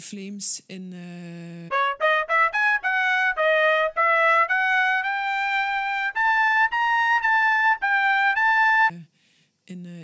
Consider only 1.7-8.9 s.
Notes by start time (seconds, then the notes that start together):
1.71 C#5
2.00 D#5
2.28 E5
2.52 G#5
2.82 F#5
3.36 D#5
3.96 E5
4.48 F#5
5.03 G5
6.14 A5
6.71 A#5
7.22 A5
7.81 G5
8.35 A5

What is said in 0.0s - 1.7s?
Flames in,